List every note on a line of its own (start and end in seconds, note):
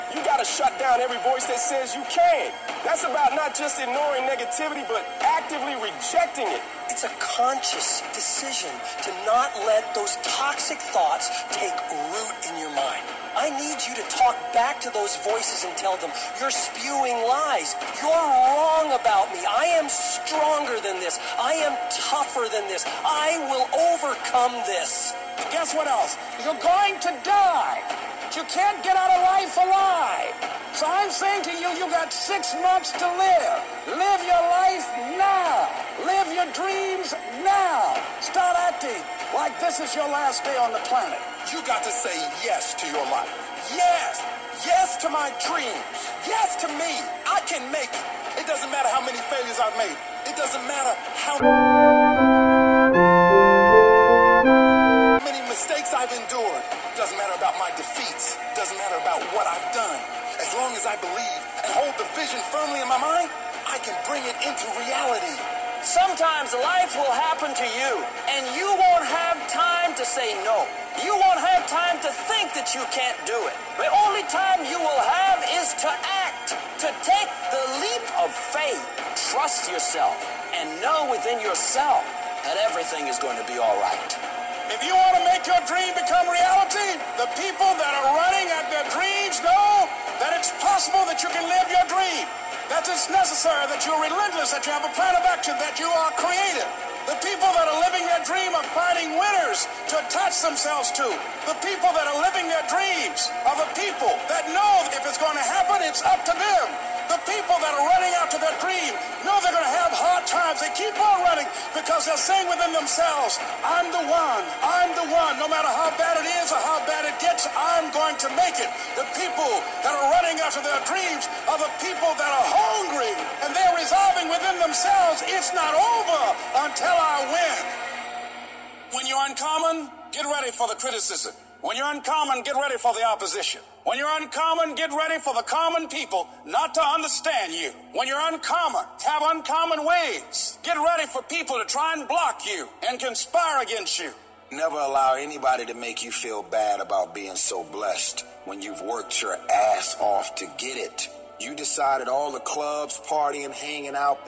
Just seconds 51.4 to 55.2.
51.40 52.16 B3
51.40 52.15 D4
51.40 52.16 D5
51.40 52.93 G5
52.15 52.93 C4
52.15 52.91 E4
52.15 54.81 C5
52.92 53.29 F3
52.92 54.43 F4
52.92 54.44 A5
53.29 53.67 G3
53.70 54.06 A3
54.06 54.42 A#3
54.42 55.18 C4
54.42 55.19 E4
54.42 55.19 G5
54.85 55.19 A#4